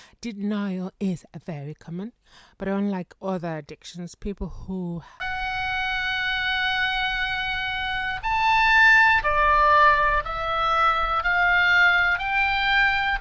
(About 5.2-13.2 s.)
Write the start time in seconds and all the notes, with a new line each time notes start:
5.20 F#5
8.22 A5
9.23 D5
10.25 E5
11.23 F5
12.18 G5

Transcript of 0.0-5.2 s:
denial is very common. But unlike other addictions, people who